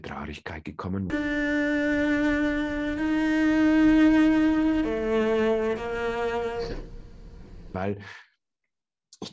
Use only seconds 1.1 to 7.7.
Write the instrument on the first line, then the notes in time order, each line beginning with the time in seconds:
cello
1.10 D4
2.97 D#4
4.84 A3
5.76 A#3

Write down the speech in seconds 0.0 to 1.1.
Traurigkeit gekommen?